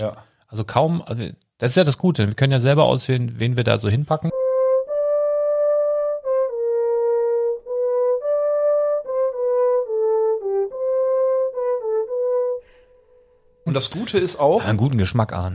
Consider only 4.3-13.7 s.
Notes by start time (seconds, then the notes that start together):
4.30 C5
4.87 D5
6.23 C5
6.48 A#4
7.65 B4
8.21 D5
9.05 C5
9.32 B4
9.85 A4
10.41 G4
10.70 C5
11.53 B4
11.81 A4
12.07 B4